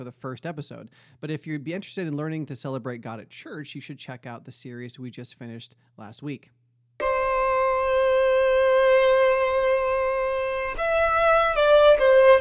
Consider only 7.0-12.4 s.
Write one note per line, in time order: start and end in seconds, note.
7.00 10.75 C5
10.77 11.55 E5
11.55 11.97 D5
11.98 12.40 C5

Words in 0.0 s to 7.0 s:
the first episode. But if you'd be interested in learning to celebrate God at church, you should check out the series we just finished last week.